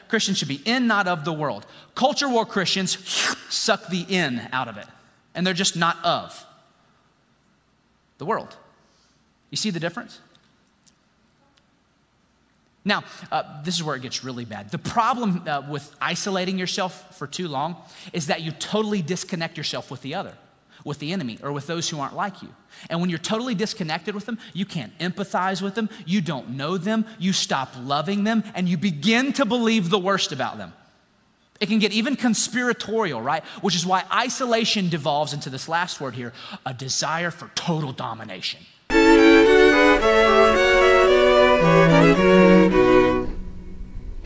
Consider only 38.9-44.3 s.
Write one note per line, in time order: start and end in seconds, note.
38.90 39.45 C#4
38.90 39.45 E4
38.90 39.72 A4
38.90 39.17 A5
39.17 39.44 G5
39.45 39.99 D4
39.45 39.71 F#4
39.45 39.99 F#5
39.71 39.98 G#4
39.71 39.99 B4
39.99 40.53 A3
39.99 40.26 A4
39.99 41.35 C#5
39.99 40.54 E5
40.26 40.49 G4
40.49 41.07 A#3
40.49 41.57 F#4
40.49 40.80 F#5
40.80 41.07 E5
41.07 41.60 B3
41.07 41.61 D5
41.35 41.89 B4
41.60 42.14 E3
41.60 41.88 G4
41.60 41.89 C#5
41.88 42.15 C#4
41.88 42.02 A#4
41.88 42.01 D5
42.01 42.15 G#4
42.01 42.14 E5
42.14 42.70 F#3
42.14 42.42 F#4
42.14 42.71 A#4
42.14 42.68 C#5
42.42 42.69 E4
42.69 43.24 B2
42.69 43.23 D#4
42.69 43.25 F#4
42.69 43.24 B4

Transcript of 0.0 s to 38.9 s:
Christians should be in, not of the world. Culture war Christians suck the in out of it, and they're just not of the world. You see the difference? Now, uh, this is where it gets really bad. The problem uh, with isolating yourself for too long is that you totally disconnect yourself with the other with the enemy or with those who aren't like you. And when you're totally disconnected with them, you can't empathize with them, you don't know them, you stop loving them, and you begin to believe the worst about them. It can get even conspiratorial, right? Which is why isolation devolves into this last word here a desire for total domination.